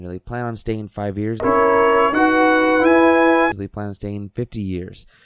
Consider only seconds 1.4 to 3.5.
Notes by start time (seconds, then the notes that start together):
1.40 C#4 E4 A#4 C#5
2.12 D#4 F#4 B4 F#5
2.80 E4 G#5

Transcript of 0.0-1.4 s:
Do they plan on staying five years?